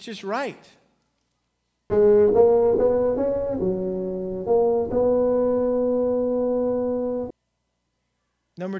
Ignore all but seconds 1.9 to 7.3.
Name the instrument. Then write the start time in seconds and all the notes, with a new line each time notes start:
tuba
1.90 G#3
2.34 A#3
2.78 B3
3.16 C#4
3.60 F#3
4.46 A#3
4.90 B3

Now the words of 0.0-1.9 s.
just right.